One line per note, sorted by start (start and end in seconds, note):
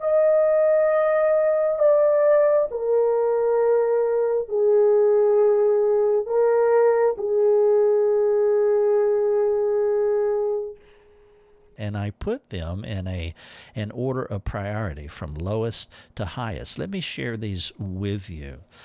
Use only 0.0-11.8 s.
0.00 1.79 D#5
1.79 2.68 D5
2.71 4.48 A#4
4.48 6.26 G#4
6.26 7.16 A#4
7.17 10.75 G#4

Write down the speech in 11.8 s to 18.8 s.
and I put them in a an order of priority from lowest to highest. Let me share these with you.